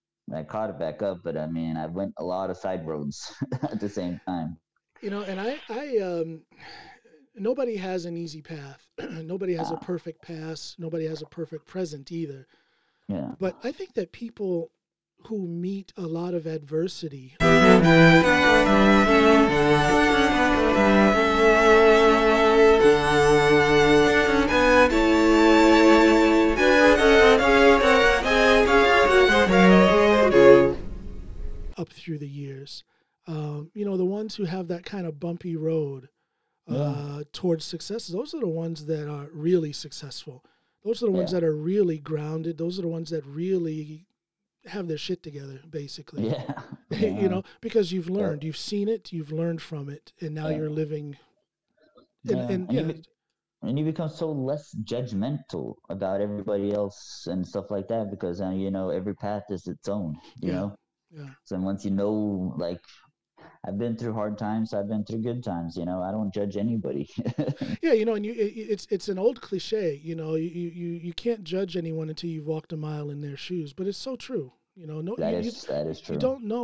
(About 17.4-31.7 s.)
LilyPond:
<<
  \new Staff \with { instrumentName = "violin" } { \time 4/4 \tempo 4 = 144 e''4 g''4 fis''4 e''4~ | e''4 fis''2. | e''1~ | e''4 fis''2.~ |
fis''4 gis''4 a''2~ | a''2 gis''4 fis''4 | f''4 fis''4 gis''4 f''4 | fis''4 f''8 dis''4. cis''4 | }
  \new Staff \with { instrumentName = "violin" } { \time 4/4 g'8 a'8 b'2. | a'2. b'4~ | b'4 a'2.~ | a'1~ |
a'4 b'4 cis''2~ | cis''2 b'4 dis''4 | cis''2 dis''4 cis''4~ | cis''8 c''8 cis''4. c''8 gis'4 | }
  \new Staff \with { instrumentName = "viola" } { \time 4/4 b4 e'4 d'2 | cis'4 d'2.~ | d'4 cis'2.~ | cis'4 d'2.~ |
d'2 e'2~ | e'2 fis'8 gis'8 a'4 | gis'4 ais'4 gis'2 | fis'8 gis'8 ais'4 gis'8. fis'16 f'4 | }
  \new Staff \with { instrumentName = "cello" } { \time 4/4 e8 fis8 e4 b8 a8 g4 | a4 d4 d'8 cis'8 b8 a8 | g4 a2.~ | a4 d2. |
d'8 cis'8 b4 a2~ | a2 d'4 cis'8 c'8 | cis'4 c'8 ais8 c'4 cis'8 f'8 | ais8 gis8 fis4 gis4 cis4 | }
>>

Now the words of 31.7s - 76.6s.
up through the years, um, you know, the ones who have that kind of bumpy road uh, Yeah. towards success, those are the ones that are really successful. Those are the ones Yeah. that are really grounded. Those are the ones that really have their shit together, basically. yeah, you know, because you've learned, you've seen it, you've learned from it, and now you're living. And, Yeah. and And you yeah, be- and you become so less judgmental about everybody else and stuff like that because uh, you know every path is its own. You Yeah. know. yeah, So once you know, like, I've been through hard times, I've been through good times. You know, I don't judge anybody. yeah, you know, and you, it, it's it's an old cliche, you know, you, you you you can't judge anyone until you've walked a mile in their shoes, but it's so true, you know. No, that you, you- is that is true. you don't know